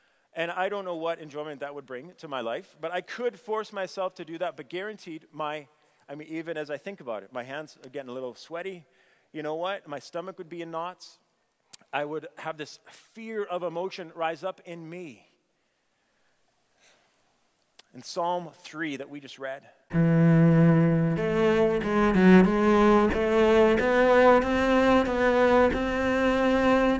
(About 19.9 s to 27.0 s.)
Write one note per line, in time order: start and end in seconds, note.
19.93 21.16 E3
21.16 21.81 A3
21.83 22.15 G#3
22.15 22.44 F#3
22.44 23.09 G#3
23.13 23.78 A3
23.79 24.42 B3
24.42 25.06 C4
25.06 25.70 B3
25.73 26.99 C4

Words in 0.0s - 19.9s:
And I don't know what enjoyment that would bring to my life, but I could force myself to do that, but guaranteed my, I mean, even as I think about it, my hands are getting a little sweaty. You know what? My stomach would be in knots. I would have this fear of emotion rise up in me. In Psalm 3 that we just read,